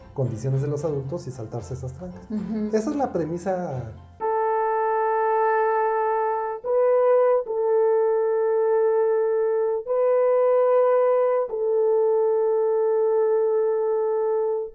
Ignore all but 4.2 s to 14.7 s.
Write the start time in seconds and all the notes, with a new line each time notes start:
4.20 A4
6.64 B4
7.46 A4
9.86 B4
11.49 A4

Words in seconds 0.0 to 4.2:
condiciones de los adultos y saltarse esas trancas. Esa es la premisa